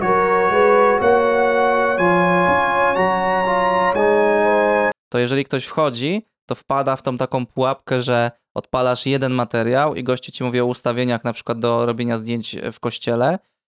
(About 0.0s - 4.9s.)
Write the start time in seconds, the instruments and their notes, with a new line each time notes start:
0.00 tuba F#3, trombone F#4, horn A#4, trumpet C#5
0.50 tuba G#3, horn B4
0.99 tuba A#3, horn C#5, trumpet F#5
1.97 tuba F3, trombone F4, trumpet G#5
2.47 tuba C#4
2.95 tuba F#3, trombone F#4, trumpet A#5
3.45 trombone F4
3.93 tuba G#3, trombone D#4, trumpet G#5
4.44 horn C5